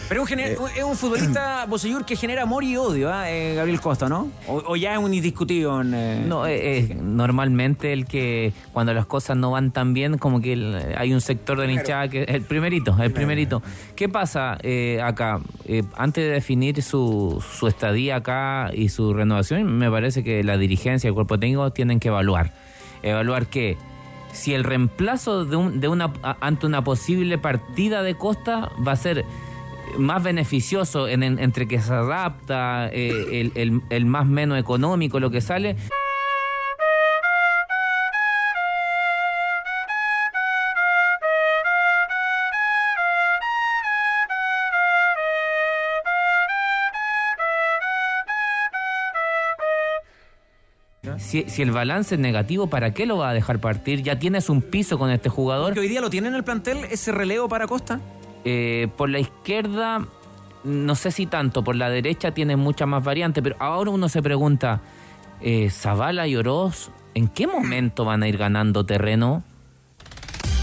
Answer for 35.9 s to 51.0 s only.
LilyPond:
\new Staff \with { instrumentName = "trumpet" } { \time 4/4 \tempo 4 = 136 cis''2 dis''4 f''4 | fis''4 gis''4 f''2~ | f''8 fis''8 gis''4 fis''4 f''4 | dis''4 f''4 fis''4 gis''4 |
f''4 ais''4 gis''4 fis''4 | f''4 dis''2 f''4 | g''4 gis''4 e''4 fis''4 | gis''4 fis''4 e''4 dis''4 | }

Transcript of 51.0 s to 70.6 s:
si, el balance es negativo, ¿para qué lo va a dejar partir? Ya tienes un piso con este jugador. ¿Que hoy día lo tiene en el plantel ese relevo para Costa? Eh, por la izquierda, no sé si tanto, por la derecha tiene muchas más variantes, pero ahora uno se pregunta, eh, Zavala y Oroz ¿en qué momento van a ir ganando terreno?